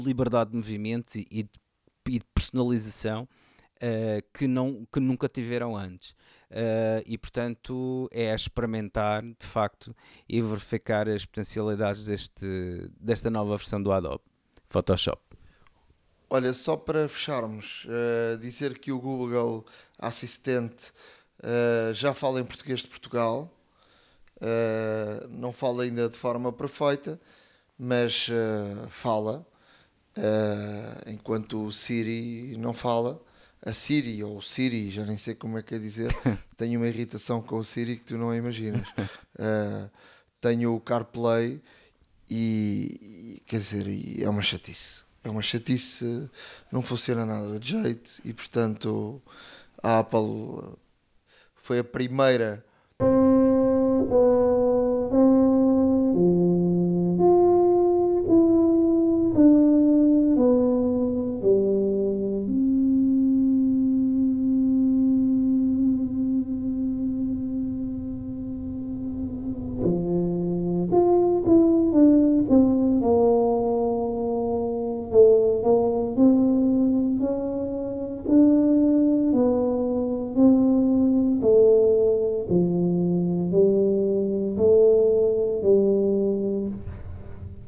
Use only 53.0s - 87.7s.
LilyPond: \new Staff \with { instrumentName = "tuba" } { \time 4/4 \tempo 4 = 57 c'4 b4 c'4 f4 | f'4 e'4 d'4 b4 | g4 c'2.~ | c'1 |
f4 f'8 e'8 d'8 c'8 ais4~ | ais4 a8 ais8 c'4 cis'4 | d'4 b4 c'4 a4 | f4 g4 a4 g4 | }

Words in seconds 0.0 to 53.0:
liberdade de movimentos e, e de e de personalização uh, que, não, que nunca tiveram antes. Uh, e portanto é a experimentar de facto e verificar as potencialidades deste, desta nova versão do Adobe Photoshop. Olha, só para fecharmos, uh, dizer que o Google Assistente já fala em português de Portugal, não fala ainda de forma perfeita, mas fala Uh, enquanto o Siri não fala, a Siri ou o Siri, já nem sei como é que é dizer, tenho uma irritação com o Siri que tu não imaginas. Uh, tenho o CarPlay e, e, quer dizer, é uma chatice. É uma chatice, não funciona nada de jeito e portanto a Apple foi a primeira